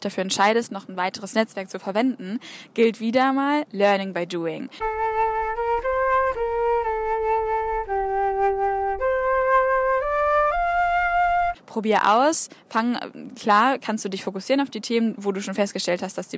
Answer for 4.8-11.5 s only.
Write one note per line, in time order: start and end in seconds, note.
4.80 5.55 A4
5.55 5.81 A#4
5.83 6.34 C5
6.35 6.83 A#4
6.83 7.85 A4
7.86 8.99 G4
8.99 10.00 C5
10.00 10.51 D5
10.51 11.53 F5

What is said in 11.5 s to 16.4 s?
Probier aus, fang klar, kannst du dich fokussieren auf die Themen, wo du schon festgestellt hast, dass die